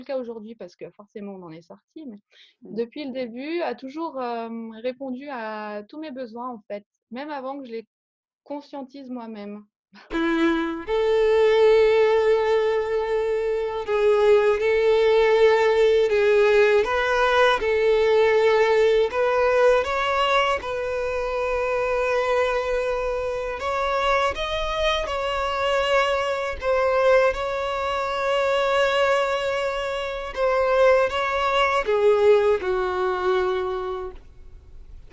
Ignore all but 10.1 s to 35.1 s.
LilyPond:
\new Staff \with { instrumentName = "violin" } { \time 4/4 \tempo 4 = 80 e'4 a'2.~ | a'4 gis'4 a'2 | gis'4 b'4 a'2 | b'4 cis''4 b'2~ |
b'2 cis''4 dis''4 | cis''2 c''4 cis''4~ | cis''2. c''4 | cis''4 gis'4 fis'2 | }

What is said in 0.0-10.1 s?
le cas aujourd'hui parce que forcément, on en est sorti, mais mmh. depuis le début, a toujours euh, répondu à tous mes besoins, en fait, même avant que je les conscientise moi-même.